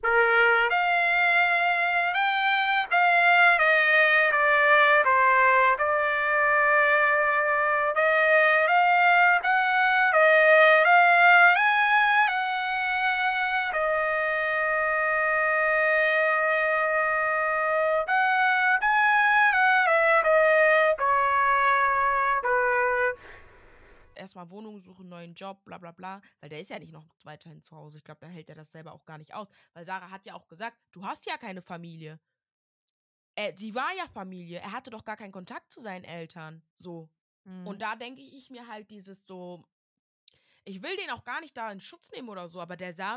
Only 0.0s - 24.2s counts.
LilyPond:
\new Staff \with { instrumentName = "trumpet" } { \time 4/4 \tempo 4 = 83 ais'4 f''2 g''4 | f''4 dis''4 d''4 c''4 | d''2. dis''4 | f''4 fis''4 dis''4 f''4 |
gis''4 fis''2 dis''4~ | dis''1~ | dis''4 fis''4 gis''4 fis''8 e''8 | dis''4 cis''2 b'4 | }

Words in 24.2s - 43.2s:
erstmal Wohnung suchen, neuen Job, bla bla bla. Weil der ist ja nicht noch weiterhin zu Hause. Ich glaube, da hält er das selber auch gar nicht aus. Weil Sarah hat ja auch gesagt, du hast ja keine Familie. Er, sie war ja Familie. Er hatte doch gar keinen Kontakt zu seinen Eltern. So. Mhm. Und da denke ich mir halt dieses so. Ich will den auch gar nicht da in Schutz nehmen oder so, aber der sah